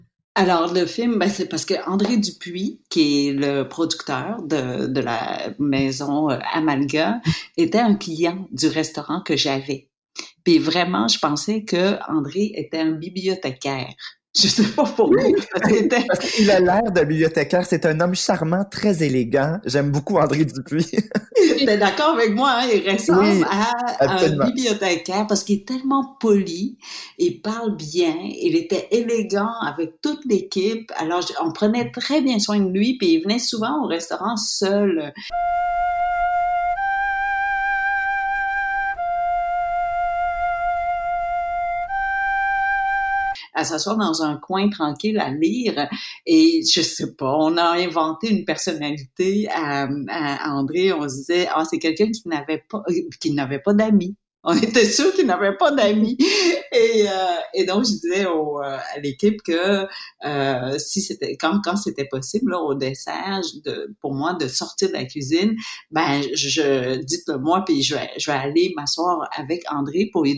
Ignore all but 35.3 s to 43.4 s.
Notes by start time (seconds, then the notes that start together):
35.30 F5
36.75 G5
38.96 F5
41.87 G5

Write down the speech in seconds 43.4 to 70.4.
à s'asseoir dans un coin tranquille à lire. Et je sais pas, on a inventé une personnalité à, à André. On se disait, ah, c'est quelqu'un qui n'avait pas, euh, qui n'avait pas d'amis. On était sûr qu'il n'avait pas d'amis. Et, euh, et donc, je disais au, euh, à l'équipe que euh, si c'était quand, quand c'était possible là, au dessert, de, pour moi de sortir de la cuisine, ben je dites-le moi, puis je vais, je vais aller m'asseoir avec André pour lui